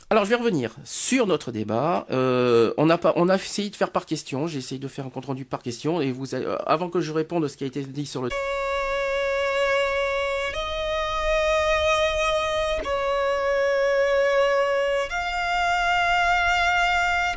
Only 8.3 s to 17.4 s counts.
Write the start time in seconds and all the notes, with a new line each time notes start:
8.30 C#5
10.53 D#5
12.83 C#5
15.09 F5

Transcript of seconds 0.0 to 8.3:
Alors je vais revenir sur notre débat. Euh, on a pas, on a essayé de faire par question. J'ai essayé de faire un compte rendu par question. Et vous, euh, avant que je réponde à ce qui a été dit sur le